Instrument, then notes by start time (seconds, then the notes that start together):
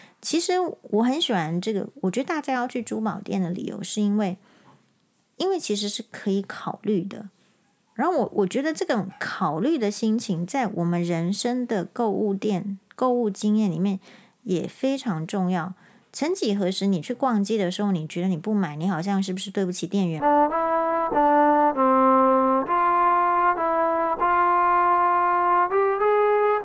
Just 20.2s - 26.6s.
trombone
20.20 D4
20.50 E4
21.13 D4
21.74 C4
22.66 F4
23.56 E4
24.19 F4
25.70 G4
26.00 G#4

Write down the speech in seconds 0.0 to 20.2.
其实我很喜欢这个，我觉得大家要去珠宝店的理由是因为，因为其实是可以考虑的。然后我我觉得这种考虑的心情，在我们人生的购物店购物经验里面也非常重要。曾几何时，你去逛街的时候，你觉得你不买，你好像是不是对不起店员？